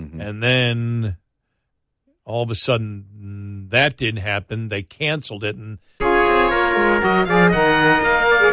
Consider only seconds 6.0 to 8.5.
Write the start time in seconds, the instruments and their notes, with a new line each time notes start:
6.00 cello C#4, saxophone F4, trumpet G#4, oboe C#5
6.27 cello C4
6.50 cello A#3, trumpet A#4
6.75 cello G#3
6.99 cello F#3, saxophone F#4, oboe D#5
7.24 cello F3, saxophone G#4, trumpet D5, oboe F5
7.48 saxophone A#4, trumpet D#5, oboe F#5
7.54 cello D#3
8.01 cello A#3, oboe F5
8.30 trumpet D5
8.40 saxophone G#4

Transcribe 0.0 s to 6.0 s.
and then all of a sudden mm, that didn't happen. They canceled it, and